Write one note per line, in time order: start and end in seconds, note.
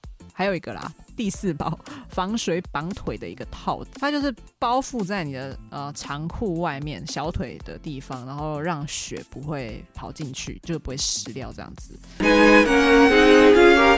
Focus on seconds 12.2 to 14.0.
12.20 12.65 G#3
12.20 12.64 D#4
12.20 12.65 B4
12.20 12.65 G#5
12.65 13.09 A#3
12.65 13.10 C#4
12.65 13.10 A#4
12.65 13.54 F#5
13.09 13.53 C4
13.09 13.54 D#4
13.09 13.76 G#4
13.54 13.97 C#4
13.54 13.75 F4
13.54 13.97 F5
13.75 13.97 G4
13.75 13.97 A#4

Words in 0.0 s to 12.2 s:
还有一个啦，第四宝防水绑腿的一个套子，它就是包覆在你的呃长裤外面小腿的地方，然后让雪不会跑进去，就不会湿掉这样子。